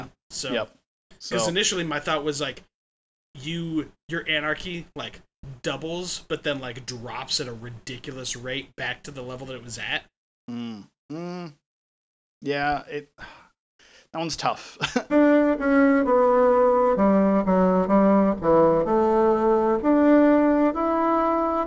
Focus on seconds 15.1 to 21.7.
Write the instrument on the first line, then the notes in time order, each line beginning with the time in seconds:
bassoon
15.10 D4
15.59 C#4
16.05 B3
16.96 G3
17.45 F#3
17.87 G3
18.41 E3
18.85 A3
19.82 D4
20.73 E4